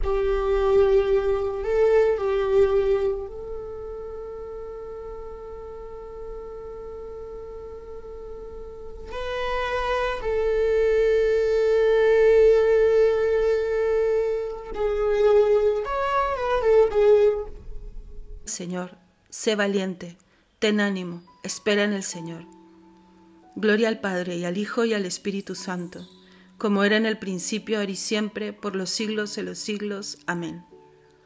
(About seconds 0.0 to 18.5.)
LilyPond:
\new Staff \with { instrumentName = "viola" } { \time 4/4 \tempo 4 = 110 g'2. a'4 | g'2 a'2~ | a'1~ | a'1~ |
a'8. b'2 a'4~ a'16~ | a'1~ | a'2. gis'4~ | gis'4 cis''4 b'8 a'8 gis'4 | }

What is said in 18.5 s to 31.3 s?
Señor, sé valiente, ten ánimo, espera en el Señor. Gloria al Padre y al Hijo y al Espíritu Santo, como era en el principio, ahora y siempre, por los siglos de los siglos. Amén.